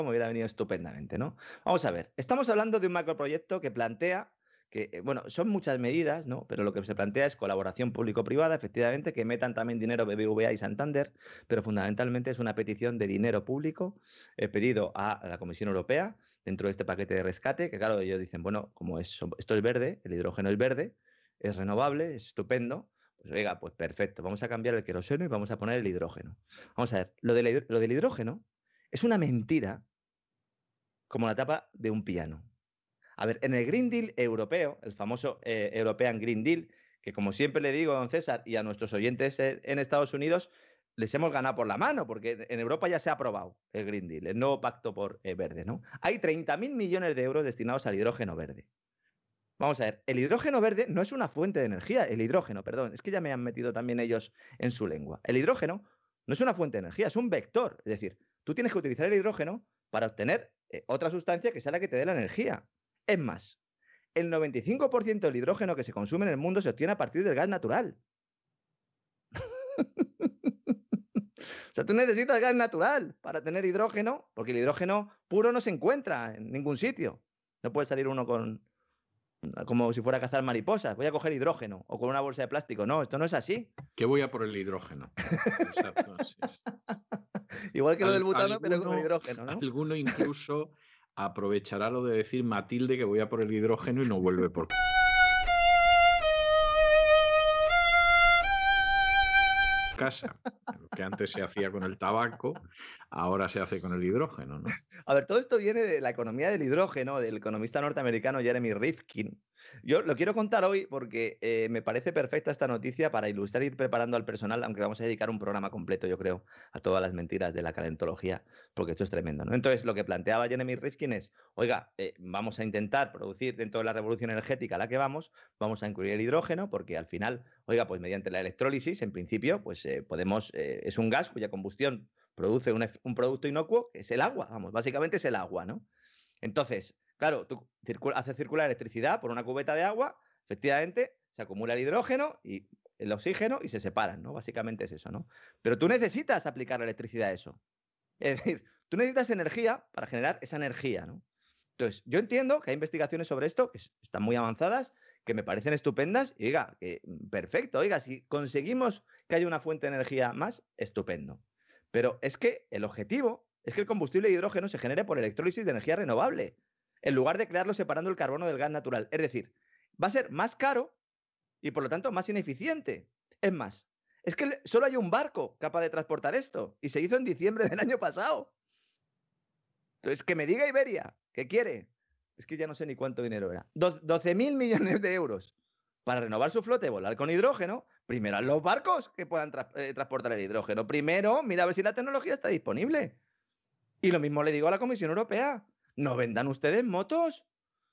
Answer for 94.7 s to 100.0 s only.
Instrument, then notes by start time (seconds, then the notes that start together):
violin
94.70 F#5
95.46 F5
96.21 D#5
97.69 F5
98.43 G5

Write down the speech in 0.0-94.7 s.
me hubiera venido estupendamente, ¿no? Vamos a ver, estamos hablando de un macroproyecto que plantea que, eh, bueno, son muchas medidas, ¿no? Pero lo que se plantea es colaboración público-privada, efectivamente, que metan también dinero BBVA y Santander, pero fundamentalmente es una petición de dinero público eh, pedido a la Comisión Europea dentro de este paquete de rescate, que claro, ellos dicen, bueno, como es, esto es verde, el hidrógeno es verde, es renovable, es estupendo, pues venga, pues perfecto, vamos a cambiar el queroseno y vamos a poner el hidrógeno. Vamos a ver, lo del hidrógeno es una mentira como la tapa de un piano. A ver, en el Green Deal europeo, el famoso eh, European Green Deal, que como siempre le digo, don César, y a nuestros oyentes en Estados Unidos, les hemos ganado por la mano, porque en Europa ya se ha aprobado el Green Deal, el nuevo pacto por eh, verde, ¿no? Hay 30.000 millones de euros destinados al hidrógeno verde. Vamos a ver, el hidrógeno verde no es una fuente de energía, el hidrógeno, perdón, es que ya me han metido también ellos en su lengua. El hidrógeno no es una fuente de energía, es un vector, es decir, tú tienes que utilizar el hidrógeno para obtener eh, otra sustancia que sea la que te dé la energía. Es más, el 95% del hidrógeno que se consume en el mundo se obtiene a partir del gas natural. o sea, tú necesitas gas natural para tener hidrógeno, porque el hidrógeno puro no se encuentra en ningún sitio. No puede salir uno con, como si fuera a cazar mariposas, voy a coger hidrógeno o con una bolsa de plástico. No, esto no es así. Que voy a por el hidrógeno. Exacto, Igual que lo del butano, pero con hidrógeno, ¿no? Alguno incluso aprovechará lo de decir Matilde que voy a por el hidrógeno y no vuelve por